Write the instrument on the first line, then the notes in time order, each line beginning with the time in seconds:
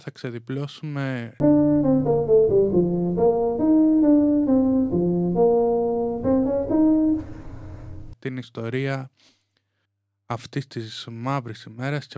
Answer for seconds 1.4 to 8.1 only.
tuba
1.40 D4
1.83 C4
2.05 A#3
2.27 A3
2.49 G3
2.72 F3
3.17 A#3
3.58 D#4
4.02 D4
4.46 C4
4.91 F3
5.35 A#3
6.23 C4
6.45 C#4
6.69 D#4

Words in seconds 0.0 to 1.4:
θα ξεδιπλώσουμε